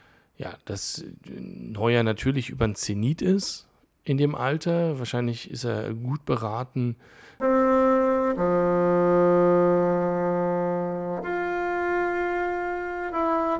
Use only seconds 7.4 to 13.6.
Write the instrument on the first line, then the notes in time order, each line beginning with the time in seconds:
bassoon
7.40 C4
8.36 F3
11.22 F4
13.12 E4